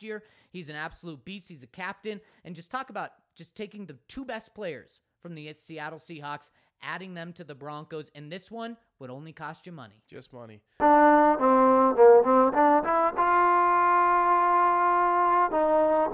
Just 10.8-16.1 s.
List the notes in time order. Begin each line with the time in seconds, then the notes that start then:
10.80 D4
11.38 C4
11.95 A#3
12.23 C4
12.53 D4
12.83 E4
13.17 F4
15.51 D#4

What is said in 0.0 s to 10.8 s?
year. He's an absolute beast. He's a captain. And just talk about just taking the two best players from the Seattle Seahawks, adding them to the Broncos. And this one would only cost you money. Just money.